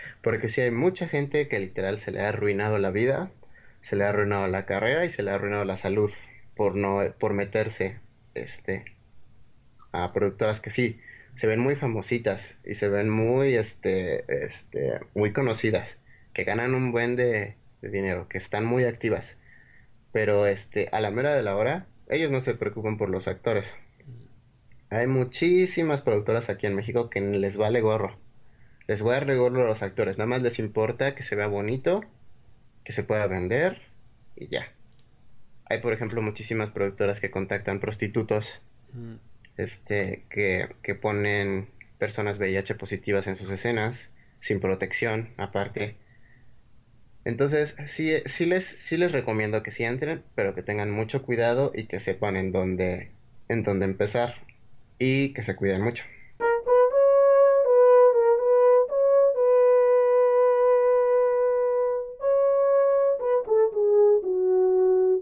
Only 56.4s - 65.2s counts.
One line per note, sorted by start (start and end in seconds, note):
56.40 56.64 A#4
56.66 56.90 B4
56.90 57.64 C#5
57.64 58.13 B4
58.13 58.38 A#4
58.38 58.87 B4
58.89 59.34 C#5
59.34 62.19 B4
62.19 63.18 C#5
63.19 63.44 B4
63.47 63.71 A4
63.72 64.21 G#4
64.22 65.21 F#4